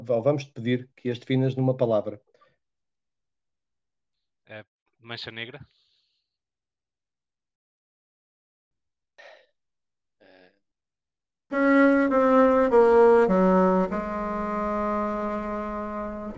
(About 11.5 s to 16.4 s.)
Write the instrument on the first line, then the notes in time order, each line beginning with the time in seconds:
bassoon
11.51 C#4
12.10 C4
12.70 A#3
13.27 F#3
13.90 G#3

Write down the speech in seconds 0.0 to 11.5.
vamos-te pedir que as definas numa palavra. Mancha negra? Eh,